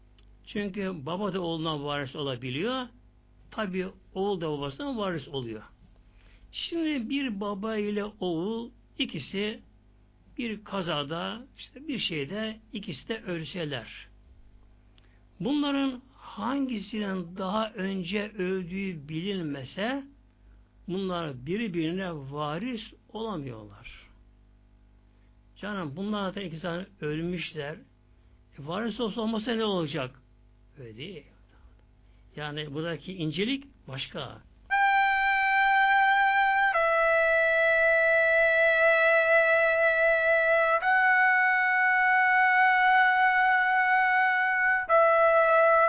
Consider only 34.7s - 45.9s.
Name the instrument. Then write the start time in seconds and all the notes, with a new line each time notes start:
trumpet
34.70 G5
36.73 E5
40.81 F#5
44.88 E5